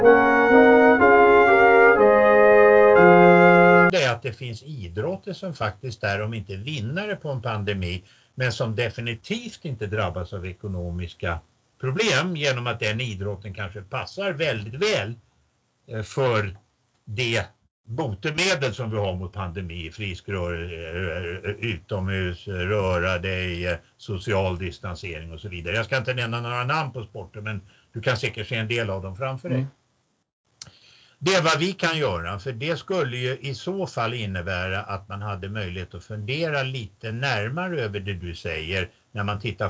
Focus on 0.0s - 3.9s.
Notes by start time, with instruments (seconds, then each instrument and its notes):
0.00 tuba A#3, trombone C#4, horn A#4, trumpet F#5
0.49 tuba C4, trombone D#4
0.98 tuba C#4, trombone F4, horn G#4, trumpet F5
1.46 trombone G4, horn A#4
1.95 tuba G#3, trombone G#4, horn C5, trumpet D#5
2.95 tuba F3, trumpet F5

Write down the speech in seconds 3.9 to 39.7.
dig att det finns idrotter som faktiskt är, om inte vinnare på en pandemi, men som definitivt inte drabbas av ekonomiska problem genom att den idrotten kanske passar väldigt väl eh, för det botemedel som vi har mot pandemi, frisk rör, eh, utomhus, röra dig, eh, social distansering och så vidare. Jag ska inte nämna några namn på sporter men du kan säkert se en del av dem framför dig. Mm. Det är vad vi kan göra för det skulle ju i så fall innebära att man hade möjlighet att fundera lite närmare över det du säger när man tittar